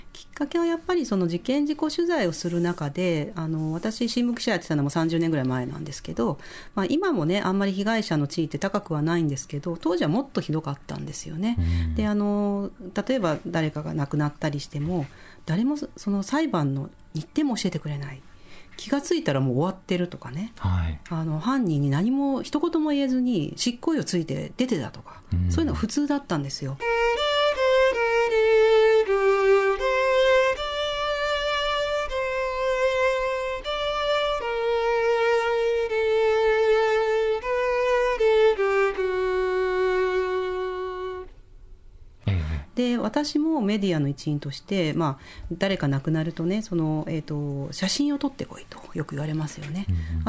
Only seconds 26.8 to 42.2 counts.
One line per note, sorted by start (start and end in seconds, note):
26.80 27.16 A#4
27.16 27.54 D5
27.56 27.93 C5
27.93 28.29 A#4
28.29 29.05 A4
29.06 29.79 G4
29.79 30.55 C5
30.56 32.08 D5
32.09 33.61 C5
33.64 34.40 D5
34.40 35.89 A#4
35.89 37.41 A4
37.42 38.18 B4
38.18 38.55 A4
38.56 38.94 G4
38.96 41.24 F#4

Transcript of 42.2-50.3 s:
えで私もメディアの一員として、まあ、誰か亡くなるとねその、えー、と写真を撮ってこいとよく言われますよね、うんうん。